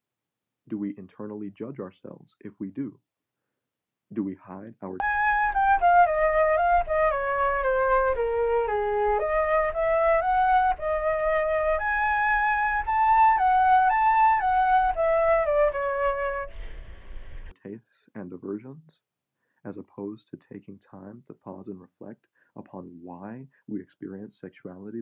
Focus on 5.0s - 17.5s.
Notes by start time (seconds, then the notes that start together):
5.00 G#5
5.53 G5
5.80 F5
6.06 D#5
6.57 F5
6.87 D#5
7.11 C#5
7.63 C5
8.15 A#4
8.67 G#4
9.19 D#5
9.73 E5
10.21 F#5
10.78 D#5
11.78 G#5
12.86 A5
13.37 F#5
13.89 A5
14.40 F#5
14.95 E5
15.45 D5
15.72 C#5